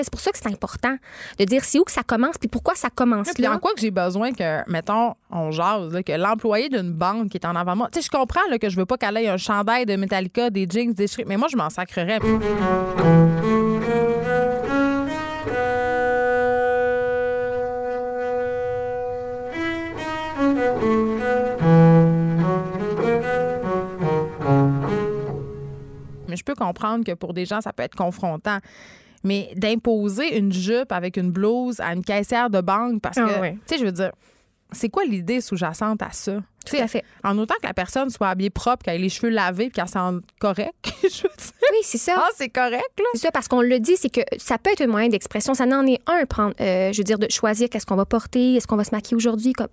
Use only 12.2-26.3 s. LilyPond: \new Staff \with { instrumentName = "double bass" } { \time 4/4 \tempo 4 = 147 a8 gis8 fis4 e4 a4 | ais4 b4 cis'4 dis'4 | b1~ | b1~ |
b2 e'4 dis'4 | cis'8 b8 a4 b4 e4~ | e4 fis4 gis8 ais8 b4 | fis4 dis4 cis4 gis4 | }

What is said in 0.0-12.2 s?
C'est pour ça que c'est important de dire c'est où que ça commence puis pourquoi ça commence là. en quoi que j'ai besoin que, mettons, on jase, là, que l'employé d'une banque qui est en avant moi, tu sais, je comprends là, que je veux pas qu'elle ait un chandail de Metallica, des jeans, des shirts, mais moi, je m'en sacrerais.